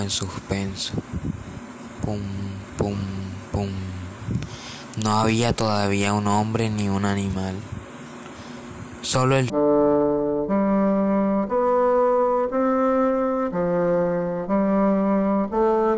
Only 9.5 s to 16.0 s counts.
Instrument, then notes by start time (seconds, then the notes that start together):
bassoon
9.50 D3
10.47 G3
11.48 B3
12.50 C4
13.51 F3
14.47 G3
15.51 A3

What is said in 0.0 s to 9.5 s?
en suspenso. Pum, pum, pum. No había todavía un hombre ni un animal. Solo el